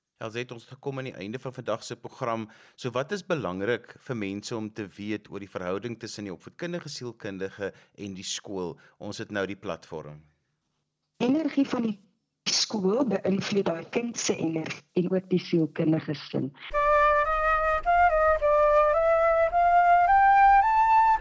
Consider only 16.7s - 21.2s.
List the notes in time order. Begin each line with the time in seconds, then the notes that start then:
16.73 D5
17.25 D#5
17.85 F5
18.09 D#5
18.40 D5
18.93 E5
19.51 F5
20.07 G5
20.61 A5